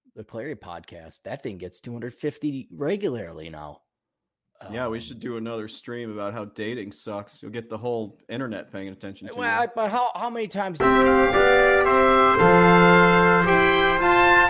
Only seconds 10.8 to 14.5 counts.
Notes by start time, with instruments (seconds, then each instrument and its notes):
10.80 double bass C4, trombone C4, trumpet G4, oboe E5
11.04 oboe F5
11.32 double bass B3, trombone G4, trumpet D5
11.84 double bass C4, trumpet C5, oboe E5
12.38 double bass F3, trombone A4, oboe F5
13.44 double bass E4, trombone G4, oboe G5
13.98 double bass F4, trombone F4, oboe A5